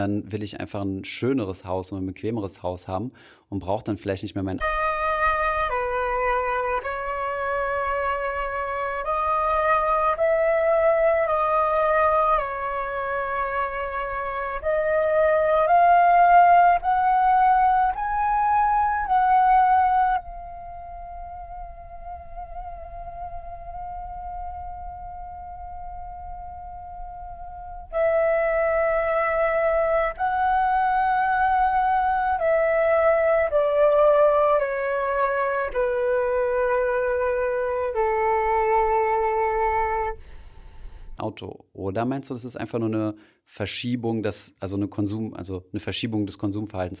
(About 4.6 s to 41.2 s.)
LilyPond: \new Staff \with { instrumentName = "flute" } { \time 4/4 \tempo 4 = 54 dis''4 b'4 cis''2 | dis''4 e''4 dis''4 cis''4~ | cis''4 dis''4 f''4 fis''4 | gis''4 fis''4 f''2~ |
f''1~ | f''4 e''2 fis''4~ | fis''4 e''4 d''4 cis''4 | b'2 a'2 | }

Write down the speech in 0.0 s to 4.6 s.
dann will ich einfach ein schöneres Haus und ein bequemeres Haus haben und brauche dann vielleicht nicht mehr mein